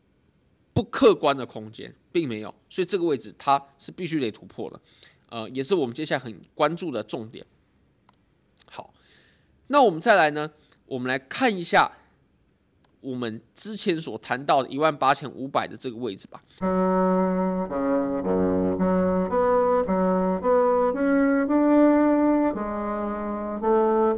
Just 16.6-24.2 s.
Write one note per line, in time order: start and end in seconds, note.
16.61 17.68 F#3
17.68 18.22 C#3
18.23 18.77 F#2
18.78 19.29 F#3
19.29 19.83 B3
19.87 20.41 F#3
20.41 20.93 B3
20.93 21.47 C#4
21.47 22.54 D4
22.54 23.60 G#3
23.60 24.14 A3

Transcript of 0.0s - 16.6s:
不客观的空间，并没有。所以这个位置它是必须得突破的，呃，也是我们接下来很关注的重点。好，那我们再来呢，我们来看一下。我们之前所谈到的一万八千五百的这个位置吧，